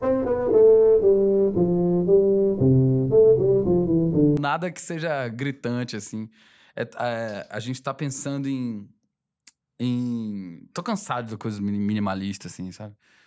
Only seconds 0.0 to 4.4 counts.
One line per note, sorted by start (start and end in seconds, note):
0.02 0.25 C4
0.25 0.51 B3
0.52 1.01 A3
1.01 1.53 G3
1.55 2.06 F3
2.06 2.58 G3
2.59 3.10 C3
3.10 3.36 A3
3.38 3.64 G3
3.65 3.86 F3
3.86 4.11 E3
4.13 4.37 D3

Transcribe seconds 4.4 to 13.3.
Nada que seja gritante, assim. É, é, a gente tá pensando em. em... Tô cansado de coisas minimalistas, assim, sabe?